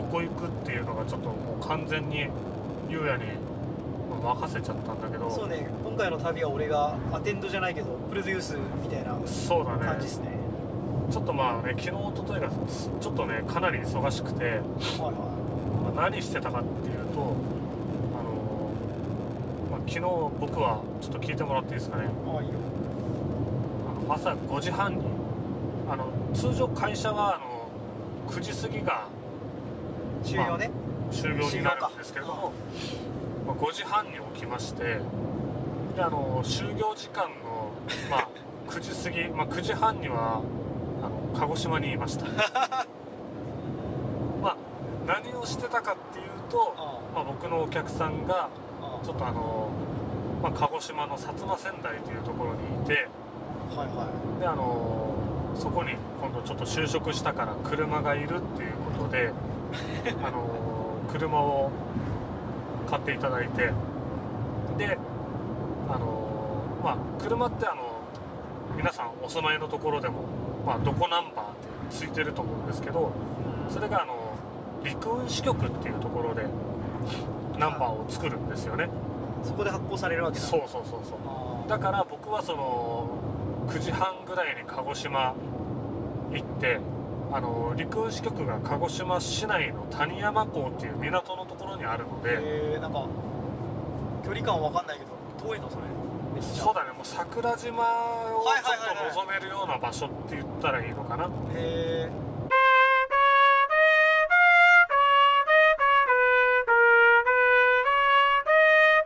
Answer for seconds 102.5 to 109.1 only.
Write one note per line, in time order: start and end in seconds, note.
102.50 103.09 C5
103.10 103.69 C#5
103.69 104.28 D#5
104.29 104.89 F5
104.89 105.46 C#5
105.46 105.76 D#5
105.79 106.06 C#5
106.06 106.66 B4
106.67 107.25 A#4
107.25 107.84 B4
107.84 108.44 C#5
108.45 109.05 D#5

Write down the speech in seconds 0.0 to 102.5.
どこ行くっていうのがちょっともう完全に、ゆうやにまあ任せちゃったんだけど、そうね今回の旅は俺がアテンドじゃないけどプロデュースみたいな感じです。ね。ちょっとまあね、昨日、一昨日がちょっとね、かなり忙しくて、はいはまあ何してたかっていうと、昨日僕はちょっと聞いてもらっていいですかね。いああいいよ。あの朝5時半に あの通常会社はあの 9時過ぎが 終了ね、終了になるんですけれども、まあ、5時半に起きまして であの就業時間の、まあ、9時過ぎ、まあ、9時半には あの鹿児島にいました。まあ何をしてたかっていうと、あまあ、僕のお客さんがああちょっとあの、まあ、鹿児島の薩摩川内というところにいてはいはであのそこに今度ちょっと就職したから車がいるっていうことであの車を買っていただいてであのまあ車ってあの皆さんお住まいのところでも、まあ、どこナンバーってついてると思うんですけどいそれがあの陸運支局っていうところでナンバーを作るんですよね。そこで発行されるわけだ。そうそうそうそう。あだから僕はその9時半ぐらいに鹿児島 行ってあの陸運支局が鹿児島市内の谷山港っていう港のところにあるのあで、えー、なんか距離感わかんないけど遠いのそれ。そうだね。もう桜島をちょっと望めるような場所って言ったらいいのかな。へえ